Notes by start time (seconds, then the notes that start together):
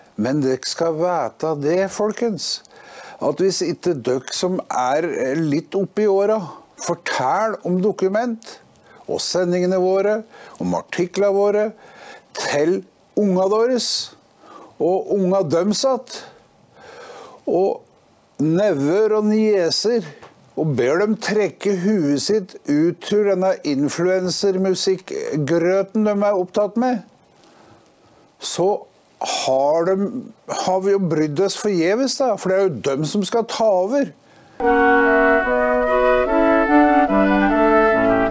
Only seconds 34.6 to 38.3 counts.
34.60 A#3 C#4 F#4 F#5
35.03 E5
35.43 B3 D#5
35.87 F#4 B4
36.24 C#4 E4 A4 E5
36.65 D4 F#5
36.87 C#4
37.06 G3 D4 B4 E5
37.27 F#5
37.40 G5
37.49 A3 A4 E5
37.89 A2 C#4
38.08 G4